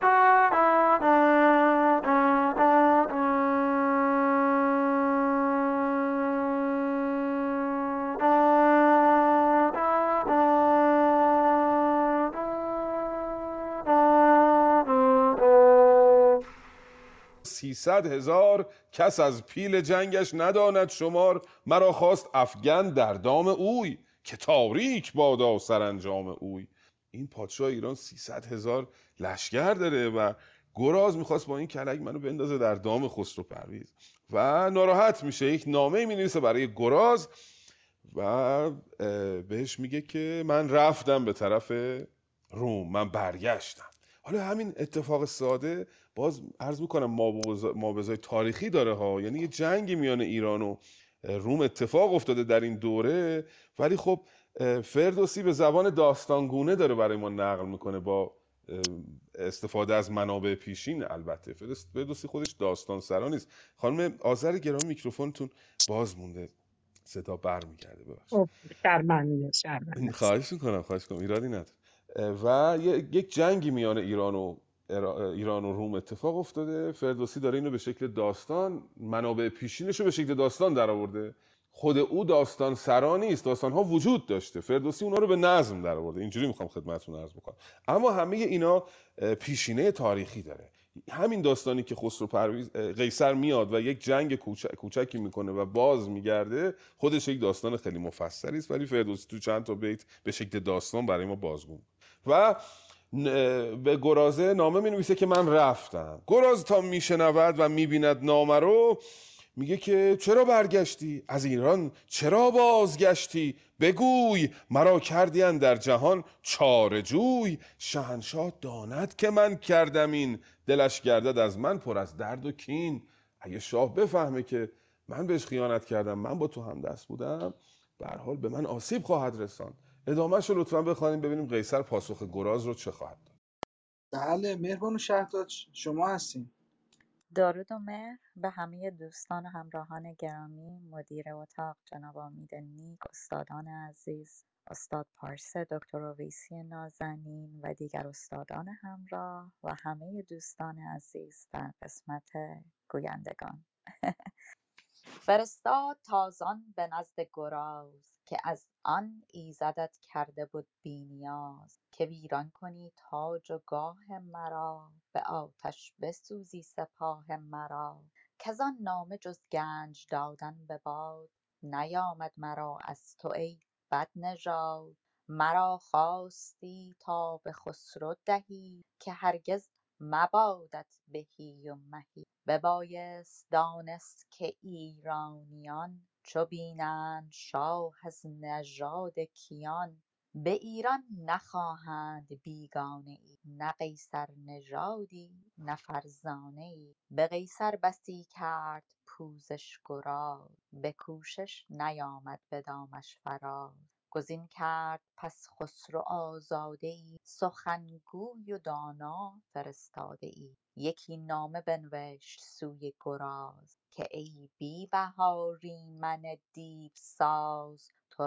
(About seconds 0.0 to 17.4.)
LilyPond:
\new Staff \with { instrumentName = "trombone" } { \time 4/4 \tempo 4 = 117 fis'4 e'4 d'2 | cis'4 d'4 cis'2~ | cis'1~ | cis'1 |
d'2. e'4 | d'1 | e'2. d'4~ | d'4 c'4 b2 | }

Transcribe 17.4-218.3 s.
سیصد هزار کس از پیل جنگش نداند شمار مرا خواست افگن در دام اوی که تاریک بادا سرانجام اوی. این پادشاه ایران 300 هزار لشکر داره و گراز می‌خواست با این کلک منو بندازه در دام خسرو پرویز. و ناراحت میشه یک نامه می برای گراز و بهش میگه که من رفتم به طرف روم من برگشتم. حالا همین اتفاق ساده باز عرض می‌کنم مابزای تاریخی داره ها. یعنی یه جنگی میان ایران و روم اتفاق افتاده در این دوره ولی خب فردوسی به زبان داستانگونه داره برای ما نقل می‌کنه با استفاده از منابع پیشین. البته فردوس- فردوسی خودش داستان سرا نیست. خانم آذر گرامی میکروفونتون باز مونده. صدا برمیگرده ببخشید. خب شرمنده شرمنده. خواهش می‌کنم خواهش می‌کنم. ایرادی نداره. و یک جنگی میان ایران و ایرا- ایران و روم اتفاق افتاده. فردوسی داره اینو به شکل داستان منابع پیشینش رو به شکل داستان در آورده خود او داستان سرا نیست داستان ها وجود داشته. فردوسی اونا رو به نظم در آورده اینجوری می‌خوام خدمتتون عرض بکنم. اما همه اینا پیشینه تاریخی داره. همین داستانی که خسرو پرویز قیصر میاد و یک جنگ کوچ- کوچکی می‌کنه و باز میگرده خودش یک داستان خیلی مفصلی است ولی فردوسی تو چند تا بیت به شکل داستان برای ما بازگو. و به گرازه نامه می نویسه که من رفتم گراز تا میشنود و می‌بیند نامه رو میگه که چرا برگشتی؟ از ایران چرا بازگشتی؟ بگوی مرا کردی در جهان چارجوی شهنشاه داند که من کردم این. دلش گردد از من پر از درد و کین. اگه شاه بفهمه که من بهش خیانت کردم من با تو هم دست بودم به هر حال به من آسیب خواهد رساند. ادامهش رو لطفا بخوانیم ببینیم قیصر پاسخ گراز رو چه خواهد داد. بله مهربان و شما هستین. درود و مهر به همه دوستان و همراهان گرامی مدیر اتاق جناب امید نیک استادان عزیز استاد پارسه دکتر اویسی نازنین و دیگر استادان همراه و همه دوستان عزیز در قسمت گویندگان. فرستاد تازان به نزد گراز که از آن ایزدت کرده بود بی که ویران کنی تاج و گاه مرا به آتش بسوزی سپاه مرا. کزان نامه جز گنج دادن به باد نیامد مرا از تو ای بدنژاد. مرا خواستی تا به خسرو دهی که هرگز مبادت بهی و مهی. ببایست دانست که ایرانیان چو بینند شاه از نژاد کیان. به ایران نخواهند بیگانه ای. نه قیصر نژادی نه فرزانه ای. به قیصر بسی کرد پوزش گراز به کوشش نیامد به دامش فراز. گزین کرد پس خسرو آزاده ای سخنگوی و دانا فرستاده ای یکی نامه بنوشت سوی گراز که ای بی بهاریمن دیو تو